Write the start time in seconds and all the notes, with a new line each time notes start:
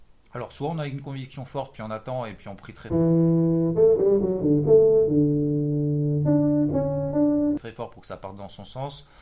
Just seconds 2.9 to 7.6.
2.90 E3
3.75 A3
3.98 G3
4.21 F#3
4.41 D3
4.66 A3
5.07 D3
6.25 D4
6.72 C#4
7.13 D4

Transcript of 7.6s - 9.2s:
très fort pour que ça parte dans son sens,